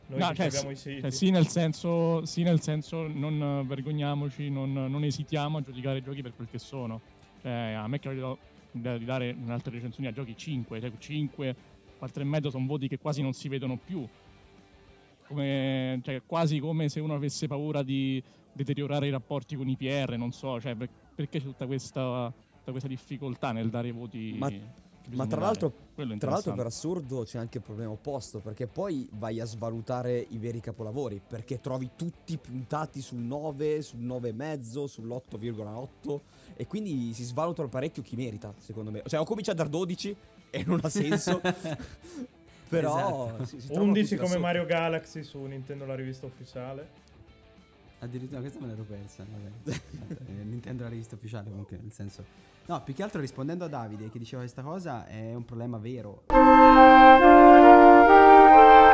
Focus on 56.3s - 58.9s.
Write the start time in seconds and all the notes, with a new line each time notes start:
56.30 C4 D#4 C5 A5
56.75 G5
57.18 D4 F4 F5
57.62 A#4
58.05 D#4 G4 G5
58.50 A4 C5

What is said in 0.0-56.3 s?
Noi No, cioè, abbiamo sì, i siti. cioè, sì, nel senso, sì, nel senso, non vergogniamoci, non, non esitiamo a giudicare i giochi per quel che sono. Cioè, a me credo di, di dare in altre recensioni a giochi 5, cioè 5, 4 e mezzo sono voti che quasi non si vedono più. Come, cioè, quasi come se uno avesse paura di deteriorare i rapporti con i PR, non so, cioè, per- perché c'è tutta questa, tutta questa difficoltà nel dare voti. Ma- Ma tra l'altro, tra l'altro per assurdo c'è anche il problema opposto, perché poi vai a svalutare i veri capolavori, perché trovi tutti puntati sul 9, sul 9,5, sull'8,8 e quindi si svalutano parecchio chi merita, secondo me. Cioè ho cominciato dal 12 e non ha senso. Però Esatto. si, si trovano 11 tutti là come sotto. Mario Galaxy su Nintendo la rivista ufficiale. Addirittura questa me l'ero persa. Vabbè. Eh, Nintendo la rivista ufficiale comunque, nel senso. No, più che altro rispondendo a Davide che diceva questa cosa è un problema vero,